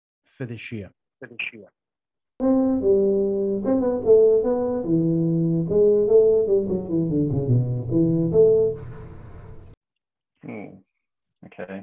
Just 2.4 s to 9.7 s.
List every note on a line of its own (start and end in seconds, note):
2.40 2.81 C4
2.81 3.62 G3
3.65 3.80 C4
3.80 4.00 B3
4.04 4.43 A3
4.43 4.84 B3
4.84 5.65 E3
5.69 6.07 G#3
6.07 6.47 A3
6.47 6.67 G3
6.68 6.88 F#3
6.88 7.09 E3
7.09 7.29 D3
7.31 7.47 C#3
7.47 7.88 B2
7.90 8.31 E3
8.32 8.72 A3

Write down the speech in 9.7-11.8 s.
Hmm. Okay.